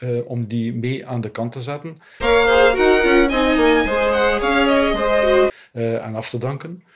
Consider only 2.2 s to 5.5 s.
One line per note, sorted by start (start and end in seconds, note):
2.20 2.76 A#3
2.20 2.48 A#4
2.20 2.46 C#5
2.20 2.76 F5
2.46 2.73 G#4
2.46 2.73 C5
2.73 3.04 D#4
2.73 3.00 F#4
2.73 3.28 A#4
2.73 3.28 F#5
3.01 3.31 C#4
3.01 3.29 F4
3.28 3.56 C4
3.28 3.87 D#4
3.28 3.84 D#5
3.28 4.11 G#5
3.56 3.84 A#3
3.85 4.40 G#3
3.85 5.22 G#4
3.85 4.39 C5
4.12 4.39 F#5
4.39 4.93 C#4
4.39 4.94 C#5
4.39 4.67 F5
4.67 5.50 D#5
4.93 5.48 G#3
4.93 5.50 C5
5.22 5.49 F#4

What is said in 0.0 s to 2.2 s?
om die mee aan de kant te zetten